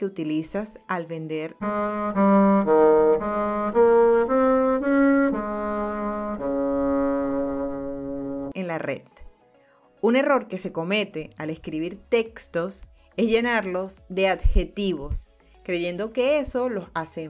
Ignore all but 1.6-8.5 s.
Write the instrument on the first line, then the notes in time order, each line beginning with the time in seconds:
bassoon
1.61 G#3
2.14 G3
2.64 D#3
3.19 G#3
3.73 A#3
4.27 C4
4.80 C#4
5.31 G#3
6.38 C#3